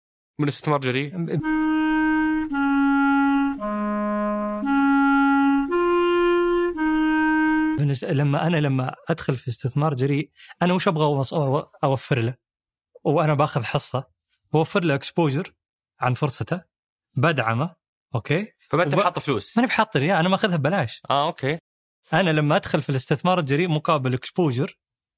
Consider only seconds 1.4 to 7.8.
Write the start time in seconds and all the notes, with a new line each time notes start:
1.40 D#4
2.50 C#4
3.57 G#3
4.62 C#4
5.68 F4
6.73 D#4